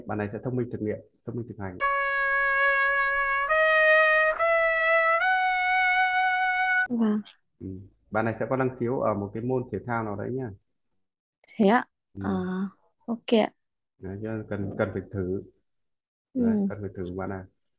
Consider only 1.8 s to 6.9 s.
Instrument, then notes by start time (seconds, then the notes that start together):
trumpet
1.80 C#5
3.48 D#5
4.38 E5
5.20 F#5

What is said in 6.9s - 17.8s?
Vâng, ừ. bạn này sẽ có năng khiếu ở một cái môn thể thao nào đấy nhá. Thế ạ. Ừ. ok ạ. đấy, cho nên cần cần phải thử. Đấy, Ừ, cần phải thử bạn này.